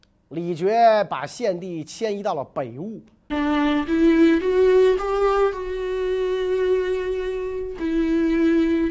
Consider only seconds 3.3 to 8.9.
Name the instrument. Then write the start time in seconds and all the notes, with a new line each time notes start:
viola
3.30 D4
3.87 E4
4.41 F#4
4.98 G4
5.52 F#4
7.79 E4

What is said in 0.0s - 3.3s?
李傕把献帝迁移到了北坞，